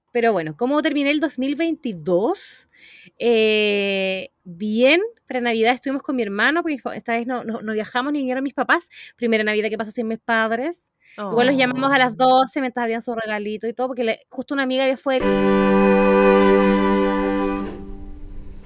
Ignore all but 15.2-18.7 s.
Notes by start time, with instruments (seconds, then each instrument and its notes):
15.20 cello G3, viola D4, violin G4 B4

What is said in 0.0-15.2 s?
Pero bueno, ¿cómo terminé el 2022? Eh, bien, para Navidad estuvimos con mi hermano, porque esta vez no, no, no viajamos ni vinieron mis papás. Primera Navidad que pasó sin mis padres. Igual los llamamos a las Oh. 12 mientras abrían su regalito y todo, porque le- justo una amiga había fue de